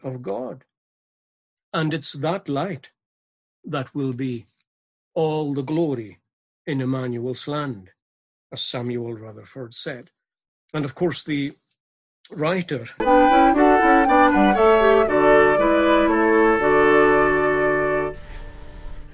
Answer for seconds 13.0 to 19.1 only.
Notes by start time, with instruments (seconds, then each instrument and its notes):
13.00 bassoon B3, clarinet D4, oboe B4, flute G5
13.29 bassoon C#4, clarinet E4
13.52 bassoon D4, clarinet F#4, oboe A4, flute F#5
13.78 bassoon C#4, clarinet E4
14.04 bassoon B3, clarinet D4, oboe D5, flute G5
14.30 bassoon G3, oboe B4, flute F#5
14.53 bassoon A3, clarinet A4, oboe C#5, flute E5
14.79 clarinet G4
15.06 bassoon D3, clarinet F#4, oboe A4, flute D5
15.58 bassoon G#3, clarinet E4, oboe B4
16.06 bassoon A3, oboe A4, flute C#5
16.58 bassoon D3, clarinet F#4, flute D5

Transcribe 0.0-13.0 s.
of God. And it's that light that will be all the glory in Emmanuel's land, as Samuel Rutherford said. And of course, the writer